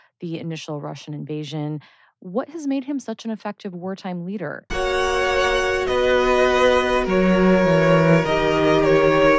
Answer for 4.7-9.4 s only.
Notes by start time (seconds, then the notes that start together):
4.70 A#3 F#4 C#5 F#5
5.86 B3 B4 D#5
7.04 F#3 A#4 C#5
7.65 E3
8.25 D#3 G4 D#5
8.84 C#5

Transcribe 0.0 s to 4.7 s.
the initial Russian invasion. What has made him such an effective wartime leader?